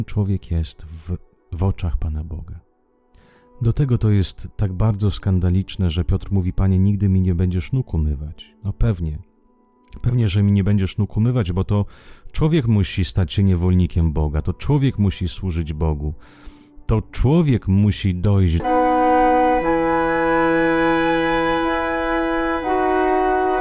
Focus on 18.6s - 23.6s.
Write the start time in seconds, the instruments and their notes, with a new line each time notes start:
18.60 bassoon B3, clarinet D#4, oboe B4, flute F#5
19.60 bassoon E3, clarinet E4, flute G#5
21.62 bassoon E4
22.61 bassoon D#4, clarinet F#4, flute F#5